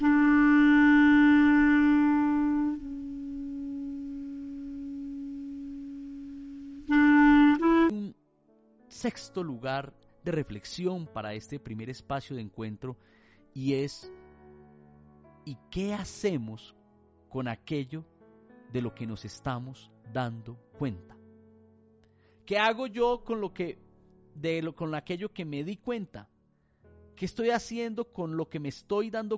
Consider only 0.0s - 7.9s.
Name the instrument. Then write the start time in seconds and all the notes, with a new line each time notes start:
clarinet
0.00 D4
2.76 C#4
6.88 D4
7.58 E4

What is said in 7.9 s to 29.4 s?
un sexto lugar de reflexión para este primer espacio de encuentro y es ¿y qué hacemos con aquello de lo que nos estamos dando cuenta? ¿Qué hago yo con lo que de lo con aquello que me di cuenta? ¿Qué estoy haciendo con lo que me estoy dando